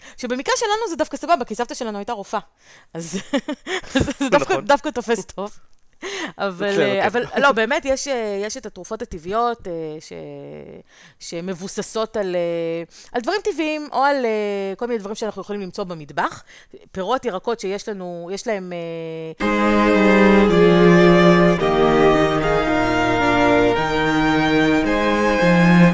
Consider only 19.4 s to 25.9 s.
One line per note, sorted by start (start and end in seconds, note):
19.40 19.94 G#3
19.40 20.48 D#4
19.40 21.58 G#4
19.40 20.48 C5
19.94 20.48 G3
20.48 21.57 F3
20.48 21.58 F4
20.48 21.59 D5
21.58 22.66 D#3
21.58 22.14 A#3
21.58 22.40 G4
21.58 22.41 D#5
22.14 23.20 D#4
22.41 22.67 G#4
22.41 23.74 F5
22.66 23.75 A#2
22.66 24.84 A#4
23.20 23.75 D4
23.74 24.83 D#3
23.74 25.93 D#4
23.74 24.83 G5
24.83 25.38 G#3
24.83 25.93 C5
24.83 25.93 G#5
25.41 25.93 F3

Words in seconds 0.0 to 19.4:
שבמקרה שלנו זה דווקא סבבה, כי סבתא שלנו הייתה רופאה. אז זה נכון. דווקא תופס טוב. אבל, אה. אבל לא, באמת, יש, אה, יש את התרופות הטבעיות אה, ש, שמבוססות על, על דברים טבעיים, או על כל מיני דברים שאנחנו יכולים למצוא במטבח. פירות, ירקות שיש לנו, יש להם